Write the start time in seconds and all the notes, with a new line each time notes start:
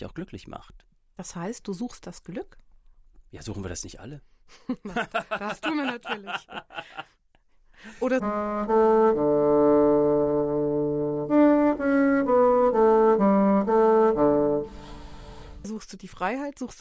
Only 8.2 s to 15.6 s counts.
8.20 G#3
8.67 A3
9.14 D3
11.28 D4
11.78 C#4
12.25 B3
12.72 A3
13.17 G3
13.65 A3
14.14 D3